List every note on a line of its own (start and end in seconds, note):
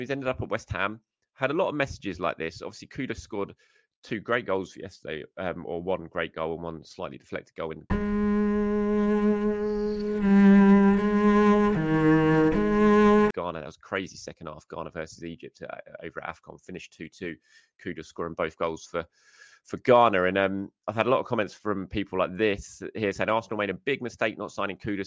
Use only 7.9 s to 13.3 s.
7.90 10.21 G#3
10.21 10.98 G3
10.98 11.75 G#3
11.75 12.52 D#3
12.54 13.31 G#3